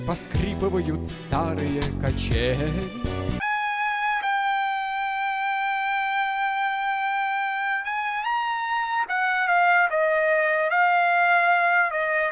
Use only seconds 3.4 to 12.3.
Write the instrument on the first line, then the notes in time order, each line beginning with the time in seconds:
trumpet
3.40 G#5
4.22 G5
7.85 G#5
8.24 A#5
9.08 F#5
9.48 F5
9.90 D#5
10.70 F5
11.91 D#5